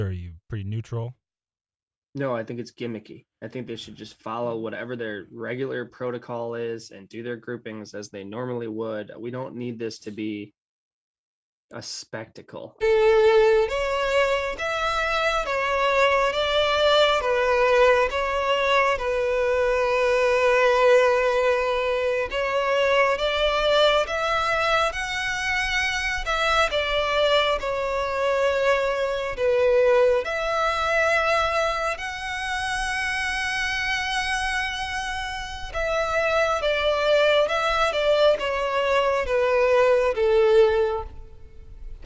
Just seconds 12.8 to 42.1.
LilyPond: \new Staff \with { instrumentName = "violin" } { \time 4/4 \tempo 4 = 68 a'4 cis''4 e''4 cis''4 | d''4 b'4 cis''4 b'4~ | b'2~ b'8. cis''4 d''16~ | d''8. e''4 fis''4. e''8 d''16~ |
d''8. cis''2 b'4 e''16~ | e''4.~ e''16 fis''2~ fis''16~ | fis''2 e''4 d''4 | e''8 d''8 cis''4 b'4 a'4 | }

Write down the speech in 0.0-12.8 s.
Or are you pretty neutral? No, I think it's gimmicky. I think they should just follow hmm. whatever their regular protocol is and do their groupings as they normally would. We don't need this to be a spectacle.